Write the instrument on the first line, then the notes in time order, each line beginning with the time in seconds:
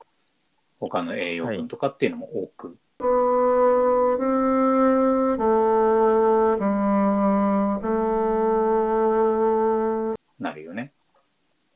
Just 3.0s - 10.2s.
bassoon
3.00 B3
4.18 C4
5.38 A3
6.59 G3
7.81 A3